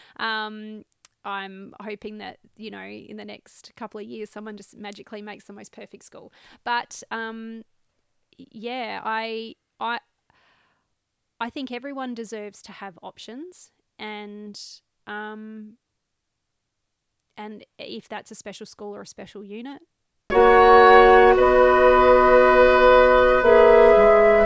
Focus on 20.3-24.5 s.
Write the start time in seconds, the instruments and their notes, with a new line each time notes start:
20.30 bassoon A#3, clarinet F#4, oboe C#5, flute F#5
21.36 bassoon B3, oboe B4, flute D#5
23.42 bassoon A#3, clarinet G#4, flute E5
23.96 bassoon G#3